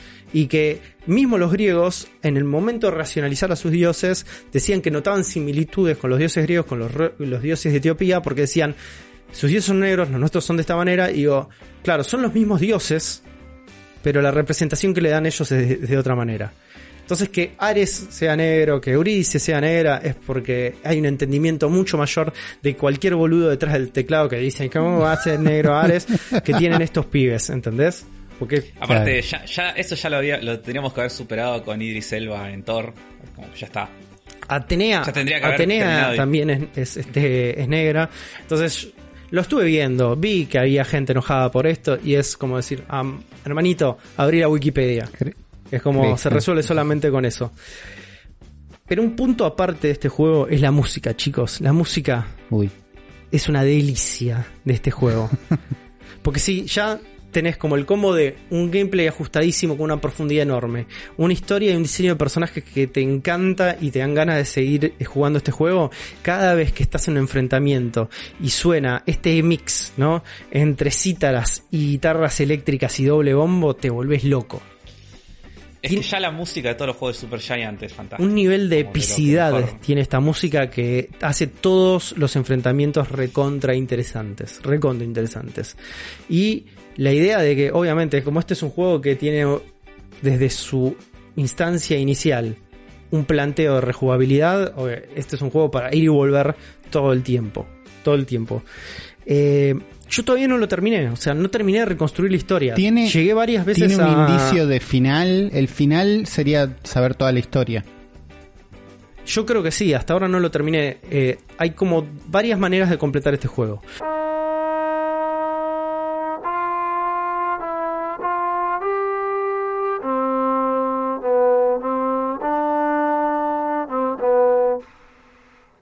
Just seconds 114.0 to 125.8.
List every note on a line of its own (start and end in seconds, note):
114.00 116.40 D#4
116.44 117.59 F4
117.59 118.19 E4
118.21 118.81 F4
118.81 120.01 G4
120.02 121.21 C4
121.21 121.80 B3
121.80 122.40 C4
122.41 123.88 D4
123.88 124.18 C4
124.19 124.79 B3